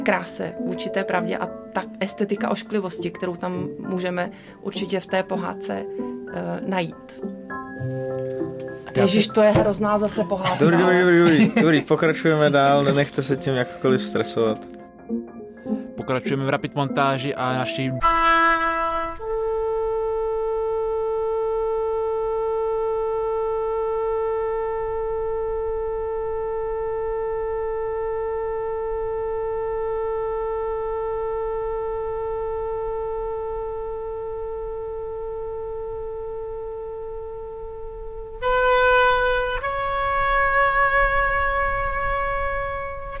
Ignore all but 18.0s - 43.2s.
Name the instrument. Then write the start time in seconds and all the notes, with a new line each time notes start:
oboe
18.02 E4
19.18 A4
38.41 B4
39.61 C#5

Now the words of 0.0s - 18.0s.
kráse, vůči té pravdě a ta estetika ošklivosti, kterou tam můžeme určitě v té pohádce uh, najít. Ježíš, to je hrozná zase pohádka. Dobrý, dobrý, dobrý, dobrý, dobrý, pokračujeme dál, nenechte se tím jakkoliv stresovat. Pokračujeme v rapid montáži a naším